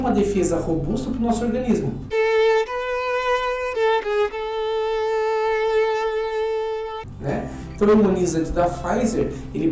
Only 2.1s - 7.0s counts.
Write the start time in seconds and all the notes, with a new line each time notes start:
2.11 A4
2.66 B4
3.74 A4
4.03 G#4
4.31 A4